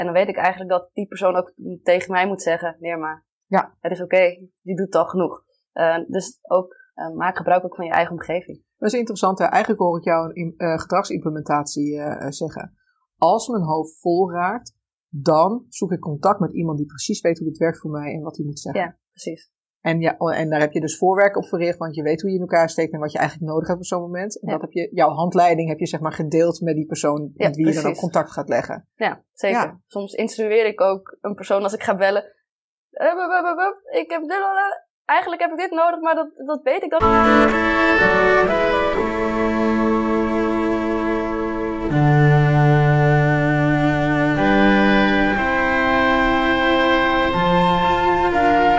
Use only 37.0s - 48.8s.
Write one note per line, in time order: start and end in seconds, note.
37.00 37.96 A3
37.00 37.25 C#4
37.00 37.50 E4
37.00 37.23 A4
37.23 37.49 D4
37.23 37.48 B4
37.49 37.96 E4
37.49 38.48 A4
37.49 37.99 C#5
37.96 38.47 F#3
37.96 38.45 F#4
37.96 38.47 D5
38.47 38.96 G#3
38.47 41.90 E4
38.47 38.96 B4
38.47 38.71 E5
38.71 38.96 D5
38.96 41.90 A3
38.96 44.37 A4
38.96 41.90 C#5
41.90 44.36 D3
41.90 45.35 D4
41.90 44.35 F#5
44.35 45.35 G3
44.35 45.35 B4
44.35 47.30 G5
45.36 47.33 C4
45.36 47.32 E4
45.36 48.31 C5
47.32 47.83 F3
47.32 48.79 F4
47.32 48.30 A5
47.83 48.32 F4
48.31 48.79 D4
48.31 48.79 A#4
48.31 48.79 F5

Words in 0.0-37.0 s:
En dan weet ik eigenlijk dat die persoon ook tegen mij moet zeggen, nee maar, Ja. het is oké, je doet al genoeg. Eh, dus ook, eh, maak gebruik ook van je eigen omgeving. Dat is interessant. hè. Eigenlijk hoor ik jou een eh, gedragsimplementatie zeggen. Als mijn hoofd vol raakt, dan zoek ik contact met iemand die precies weet hoe dit werkt voor mij en wat hij moet zeggen. Ja, precies. En, ja, oh, en daar heb je dus voorwerk op verricht, want je weet hoe je in elkaar steekt en wat je eigenlijk nodig hebt op zo'n moment. En Ja. dat heb je, jouw handleiding heb je zeg maar gedeeld met die persoon Ja, met wie je dan ook contact gaat leggen. Ja, zeker. Ja. Soms instrueer ik ook een persoon als ik ga bellen. Ik heb dit, eh, eigenlijk heb ik dit nodig, maar dat, dat weet ik dat